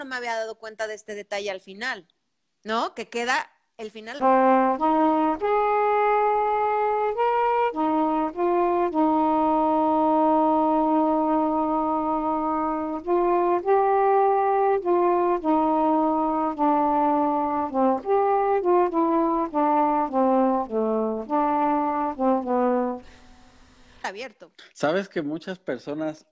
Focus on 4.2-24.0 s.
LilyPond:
\new Staff \with { instrumentName = "saxophone" } { \time 4/4 \tempo 4 = 102 c'4 dis'4 gis'2~ | gis'4 ais'4 dis'4 f'4 | dis'1~ | dis'2. f'4 |
g'2 f'4 dis'4~ | dis'4 d'2 c'8 g'8~ | g'8 f'8 e'4 d'4 c'4 | a4 d'4. c'8 b4 | }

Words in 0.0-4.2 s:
me había dado cuenta de este detalle al final, ¿no? Que queda el final